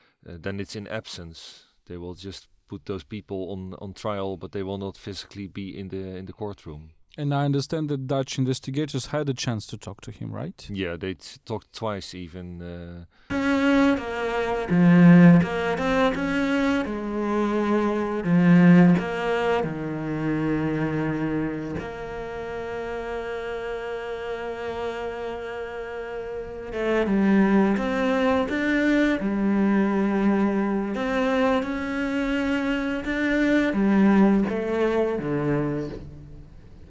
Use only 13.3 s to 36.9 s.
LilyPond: \new Staff \with { instrumentName = "cello" } { \time 4/4 \tempo 4 = 85 cis'4 ais4 f4 ais8 c'8 | cis'4 gis2 f4 | ais4 dis2. | ais1~ |
ais2. a8 g8~ | g8 c'4 d'4 g4.~ | g4 c'4 cis'2 | d'4 g4 a4 d4 | }